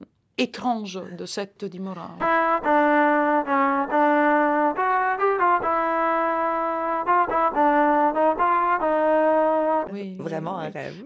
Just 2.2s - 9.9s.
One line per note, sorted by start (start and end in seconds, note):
2.20 2.62 E4
2.64 3.45 D4
3.45 3.88 C#4
3.90 4.75 D4
4.76 5.18 F#4
5.18 5.39 G4
5.39 5.60 F4
5.62 7.06 E4
7.06 7.28 F4
7.30 7.51 E4
7.54 8.14 D4
8.14 8.35 D#4
8.38 8.80 F4
8.80 9.87 D#4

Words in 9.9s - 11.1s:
Oui, Vraiment oui, un rêve.